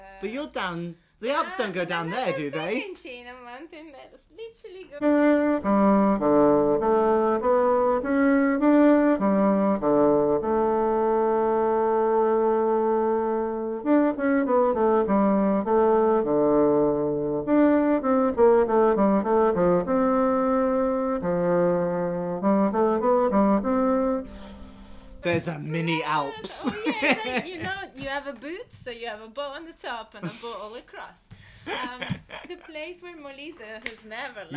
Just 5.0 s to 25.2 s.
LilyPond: \new Staff \with { instrumentName = "bassoon" } { \time 4/4 \tempo 4 = 100 d'4 g4 d4 a4 | b4 cis'4 d'4 g4 | d4 a2.~ | a2~ a8. d'8 cis'8 b16~ |
b16 a8 g4 a4 d4~ d16~ | d8. d'4 c'8 ais8 a8 g8 a16~ | a16 f8 c'2~ c'16 f4~ | f4 g8 a8 b8 g8 c'4 | }